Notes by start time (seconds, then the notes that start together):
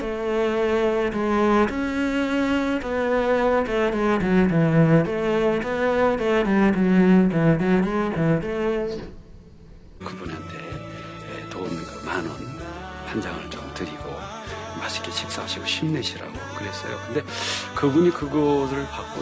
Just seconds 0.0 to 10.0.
0.00 A3
1.12 G#3
1.68 C#4
2.82 B3
3.67 A3
3.93 G#3
4.21 F#3
4.50 E3
5.05 A3
5.63 B3
6.18 A3
6.45 G3
6.74 F#3
7.32 E3
7.59 F#3
7.83 G#3
8.16 E3
8.41 A3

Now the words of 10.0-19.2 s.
그분한테 네, 돈그만 원한 장을 좀 드리고 맛있게 식사하시고 힘내시라고 그랬어요. 근데 그분이 그것을 받고